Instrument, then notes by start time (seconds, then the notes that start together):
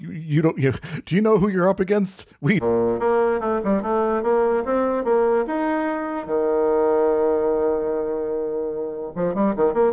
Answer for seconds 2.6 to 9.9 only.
bassoon
2.60 A#2
2.99 A#3
3.40 A3
3.64 G3
3.82 A3
4.23 A#3
4.65 C4
5.04 A#3
5.46 D#4
6.26 D#3
9.15 F3
9.34 G3
9.56 D#3
9.73 A#3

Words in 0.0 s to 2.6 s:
you, you don't, you, do you know who you're up against? We